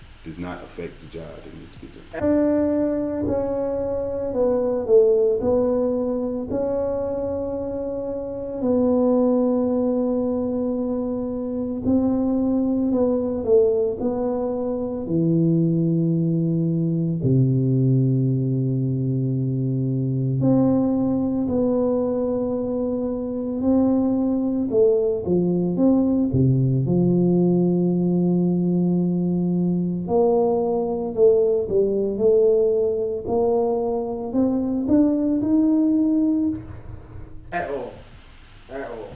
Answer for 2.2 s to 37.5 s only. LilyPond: \new Staff \with { instrumentName = "tuba" } { \time 4/4 \tempo 4 = 56 d'4 cis'4 b8 a8 b4 | cis'2 b2~ | b4 c'4 b8 a8 b4 | e2 c2~ |
c4 c'4 b2 | c'4 a8 f8 c'8 c8 f4~ | f2 ais4 a8 g8 | a4 ais4 c'8 d'8 dis'4 | }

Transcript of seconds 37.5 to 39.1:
at all, at all.